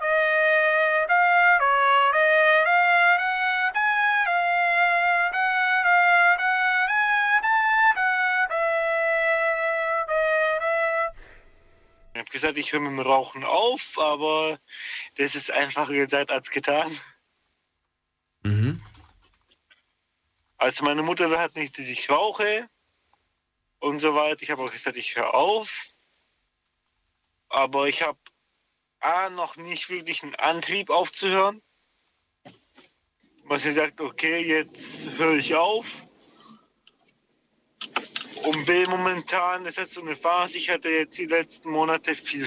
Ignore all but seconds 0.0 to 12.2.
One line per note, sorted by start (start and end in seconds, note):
0.00 1.06 D#5
1.08 1.59 F5
1.59 2.12 C#5
2.12 2.65 D#5
2.65 3.18 F5
3.18 3.71 F#5
3.74 4.26 G#5
4.26 5.32 F5
5.32 5.84 F#5
5.84 6.37 F5
6.38 6.87 F#5
6.87 7.40 G#5
7.42 7.95 A5
7.95 8.49 F#5
8.49 10.07 E5
10.07 10.59 D#5
10.59 11.12 E5